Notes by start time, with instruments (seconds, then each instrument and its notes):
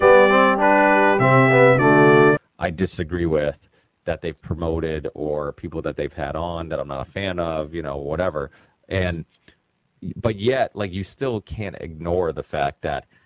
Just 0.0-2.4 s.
0.00 tuba G3, trombone B3, horn G4, trumpet D5
0.29 trombone C4
0.58 trombone D4, trumpet B4
1.19 tuba C3, trombone C4, trumpet E5
1.51 trombone B3
1.76 tuba D3, trombone A3, horn F#4, trumpet D5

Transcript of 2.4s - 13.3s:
I disagree with that they've promoted or people that they've had on that I'm not a fan of, you know, whatever. And but yet, like you still can't ignore the fact that